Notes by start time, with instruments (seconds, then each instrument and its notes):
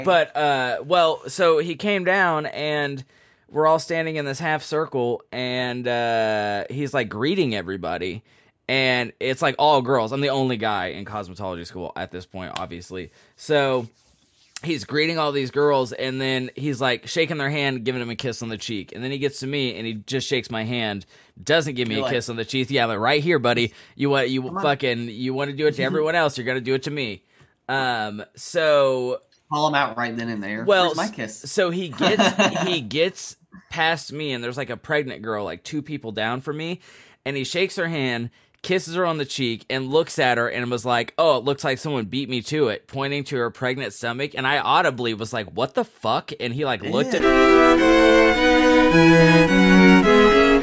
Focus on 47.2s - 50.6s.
47.20 cello C4, viola E4, violin G4 E5
47.49 cello B3
47.77 cello A3, violin C5 F#5
48.34 cello B3, viola D#4, violin B4
48.90 cello E3, viola E4, violin G#5
49.18 viola D#4
49.47 cello F#3, viola C#4, violin F#5
49.75 violin A#4
50.02 cello G#3, viola B3, violin G#4 E5
50.31 cello A#3, viola C#4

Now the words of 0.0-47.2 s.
But uh, well, so he came down and we're all standing in this half circle, and uh, he's like greeting everybody and it's like all girls. I'm the only guy in cosmetology school at this point, obviously. So he's greeting all these girls and then he's like shaking their hand giving them a kiss on the cheek. And then he gets to me and he just shakes my hand doesn't give me You're a like, kiss on the cheek. Yeah but right here buddy you want you fucking you want to do it to everyone else you're gonna do it to me. Um so call him out right then and there. Well Where's my kiss? so he gets he gets past me and there's like a pregnant girl like two people down from me and he shakes her hand kisses her on the cheek and looks at her and was like, "Oh, it looks like someone beat me to it," pointing to her pregnant stomach. And I audibly was like, "What the fuck?" And he like looked yeah.